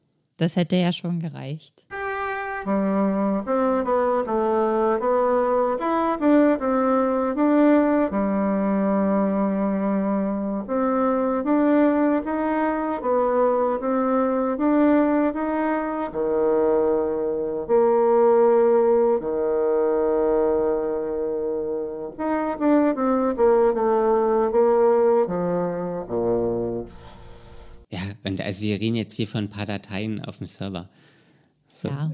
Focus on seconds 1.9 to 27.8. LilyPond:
\new Staff \with { instrumentName = "bassoon" } { \time 4/4 \tempo 4 = 77 g'4 g4 c'8 b8 a4 | b4 e'8 d'8 c'4 d'4 | g2.~ g16 c'8.~ | c'16 d'4 dis'4 b4 c'8.~ |
c'16 d'4 dis'4 dis4.~ dis16~ | dis16 ais2 dis4.~ dis16~ | dis2 dis'8 d'8 c'8 ais8 | a4 ais4 f4 ais,4 | }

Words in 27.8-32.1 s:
Ja, und also wir reden jetzt hier von ein paar Dateien auf dem Server. So, Ja.